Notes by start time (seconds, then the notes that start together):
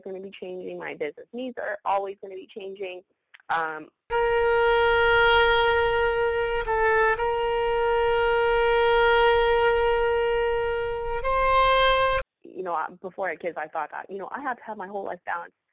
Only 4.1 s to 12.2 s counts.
4.10 A#4
6.66 A4
7.17 A#4
11.22 C5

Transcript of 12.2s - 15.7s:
you know, before I had kids, I thought that, you know, I have to have my whole life balanced.